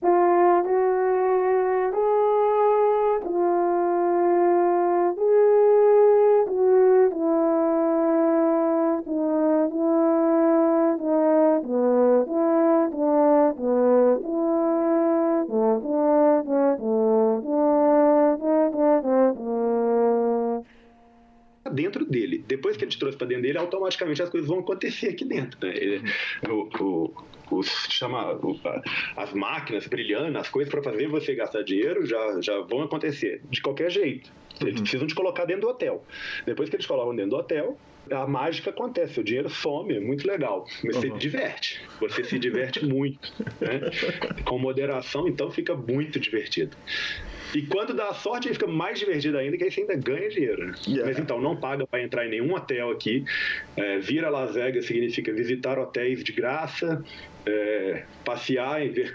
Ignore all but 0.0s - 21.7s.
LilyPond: \new Staff \with { instrumentName = "horn" } { \time 4/4 \tempo 4 = 93 f'4 fis'2 gis'4~ | gis'4 f'2. | gis'2 fis'4 e'4~ | e'2 dis'4 e'4~ |
e'4 dis'4 b4 e'4 | d'4 b4 e'2 | a8 d'4 cis'8 a4 d'4~ | d'8 dis'8 d'8 c'8 ais2 | }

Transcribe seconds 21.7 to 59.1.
dentro dele. Depois que ele te trouxe para dentro dele, automaticamente as coisas vão acontecer aqui dentro. Né? Ele, o, o, o, chama o, as máquinas brilhando, as coisas para fazer você gastar dinheiro já, já vão acontecer de qualquer jeito. Eles uhum. precisam te colocar dentro do hotel. Depois que eles colocam dentro do hotel, a mágica acontece, o dinheiro some, é muito legal. Você uhum. se diverte, você se diverte muito. Né? Com moderação, então fica muito divertido. E quando dá sorte, fica mais divertido ainda, que aí você ainda ganha dinheiro. Né? Yeah. Mas então, não paga para entrar em nenhum hotel aqui. É, vira Las Vegas significa visitar hotéis de graça é, passear e ver